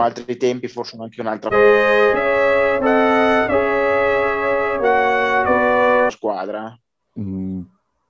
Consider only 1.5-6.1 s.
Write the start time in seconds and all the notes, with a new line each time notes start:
1.50 G#3 G#4 C5 D#5
2.12 C#4 C#5 E5
2.79 C4 A4 D#5
2.85 F#5
3.48 C#4 G#4 C#5 E5
4.79 A#3 F#4 F#5
5.45 B3 B4 D5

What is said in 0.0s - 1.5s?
altri tempi, forse anche un'altra